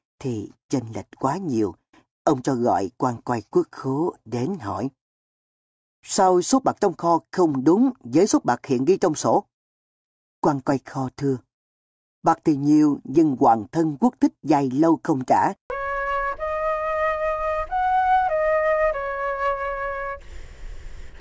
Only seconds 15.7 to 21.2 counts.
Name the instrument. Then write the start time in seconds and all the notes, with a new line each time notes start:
flute
15.70 C#5
16.38 D#5
17.68 F#5
18.28 D#5
18.92 C#5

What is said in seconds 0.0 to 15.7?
thì chênh lệch quá nhiều. Ông cho gọi quan quay quốc khố đến hỏi. Sao số bạc trong kho không đúng với số bạc hiện ghi trong sổ? Quan quay kho thưa. Bạc thì nhiều nhưng hoàng thân quốc tích dài lâu không trả